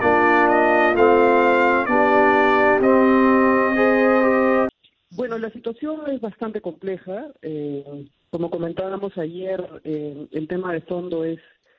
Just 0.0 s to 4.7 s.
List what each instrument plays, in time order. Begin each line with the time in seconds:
0.00 tuba A#3, trombone D4, horn F4, trumpet D5
0.48 trumpet D#5
0.95 tuba A3, trombone C4, trumpet F5
1.85 tuba B3, trombone D4, horn G4, trumpet D5
2.80 tuba C4, trombone C4, trumpet D#5
3.75 trombone G#4, horn C5
4.21 trombone G4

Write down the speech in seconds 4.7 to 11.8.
Bueno, la situación es bastante compleja. eh, como comentábamos ayer, eh, el tema de fondo es